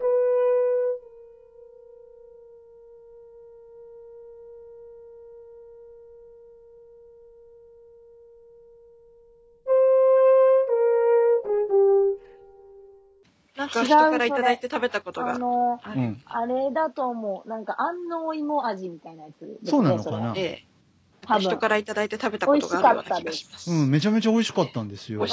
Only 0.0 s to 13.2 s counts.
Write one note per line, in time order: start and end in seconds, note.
0.00 1.01 B4
1.01 9.66 A#4
9.66 10.68 C5
10.68 11.44 A#4
11.45 11.69 G#4
11.69 12.19 G4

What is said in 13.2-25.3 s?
なんか人からいただいて食べたことがあの、ある。うん。あれだと思う。なんか、安納芋味みたいなやつね、そうなのかな？ええ。人からいただいて食べたことがあるような気がします。うん、めちゃめちゃ美味しかったんですよ美味。